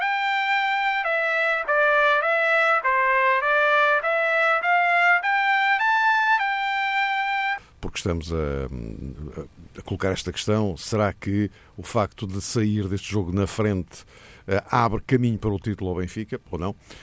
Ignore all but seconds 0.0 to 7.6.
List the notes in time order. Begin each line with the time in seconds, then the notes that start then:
0.00 G5
1.04 E5
1.67 D5
2.21 E5
2.83 C5
3.41 D5
4.02 E5
4.62 F5
5.22 G5
5.79 A5
6.38 G5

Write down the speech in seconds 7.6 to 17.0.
porque estamos a, a, colocar esta questão, será que o facto de sair deste jogo na frente abre caminho para o título ao Benfica, ou não?